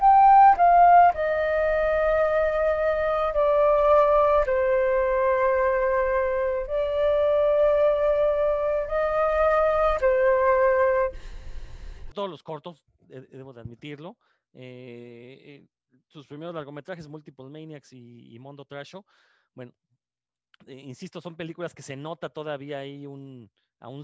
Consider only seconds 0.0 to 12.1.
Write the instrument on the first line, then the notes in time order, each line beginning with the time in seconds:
flute
0.00 G5
0.57 F5
1.14 D#5
3.33 D5
4.45 C5
6.66 D5
8.87 D#5
10.01 C5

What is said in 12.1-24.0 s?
todos los cortos, debo de admitirlo. Sus primeros largometrajes, Multiple Maniacs y, y Mondo Trasho, bueno, insisto, son películas que se nota todavía ahí un, a un